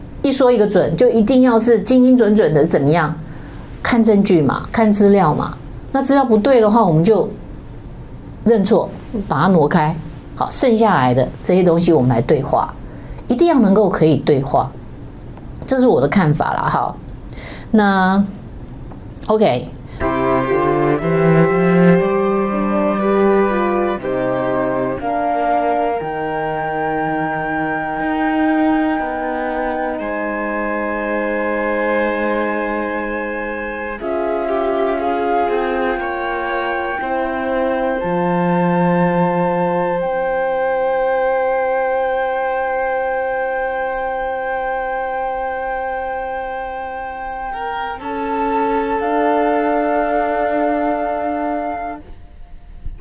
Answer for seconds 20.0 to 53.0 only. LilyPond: <<
  \new Staff \with { instrumentName = "flute" } { \time 4/4 \tempo 4 = 60 c''4 e''4 d''2 | c''4 f''4 g''2~ | g''2 gis''2~ | gis''2 e''4 f''8 g''8~ |
g''2 a''2 | g''1~ | g''1 | a''4 f''2. | }
  \new Staff \with { instrumentName = "violin" } { \time 4/4 g'4 c''2 b'4 | g'4 ais'2.~ | ais'2 c''2~ | c''2 gis'8 g'8 gis'4 |
cis''4 c''2.~ | c''1~ | c''2.~ c''8 ais'8 | a'1 | }
  \new Staff \with { instrumentName = "horn" } { \time 4/4 e'8 f'8 g'4. d'8 g'8 f'8 | dis'4 d'4 dis'2~ | dis'1~ | dis'2 f'2~ |
f'4 e'4 f'2 | e'1~ | e'1~ | e'4 d'2. | }
  \new Staff \with { instrumentName = "cello" } { \time 4/4 c8 d8 e8 f8 g2 | c4 ais4 dis2 | dis'4 b4 gis2~ | gis2 cis'4. c'8 |
ais4 c'4 f2 | c'1~ | c'1 | cis'4 d'2. | }
>>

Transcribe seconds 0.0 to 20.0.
一说一个准，就一定要是精精准准的怎么样？看证据嘛，看资料嘛。那资料不对的话，我们就认错，把它挪开。好，剩下来的这些东西我们来对话，一定要能够可以对话。这是我的看法了。哈，那 OK。